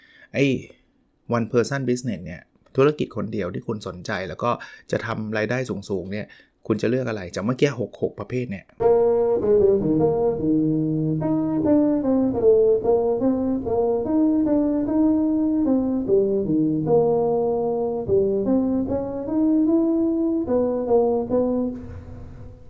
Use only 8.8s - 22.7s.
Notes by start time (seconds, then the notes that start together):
8.80 A#3
9.41 G#3
9.59 G3
9.80 D#3
9.99 A#3
10.39 D#3
11.21 D#4
11.64 D4
12.03 C4
12.33 A#3
12.40 A3
12.83 A#3
13.20 C4
13.65 A#3
14.04 D#4
14.45 D4
14.87 D#4
15.65 C4
16.07 G3
16.45 D#3
16.86 A#3
18.07 G3
18.45 C4
18.88 C#4
19.27 D#4
19.66 E4
20.47 B3
20.86 A#3
21.29 B3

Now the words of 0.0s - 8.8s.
ไอ้ one person business เนี่ย ธุรกิจคนเดียวที่คุณสนใจแล้วก็จะทำรายได้สูงๆเนี่ยคุณจะเลือกอะไรจากเมื่อกี้หกหกประเภทเนี่ย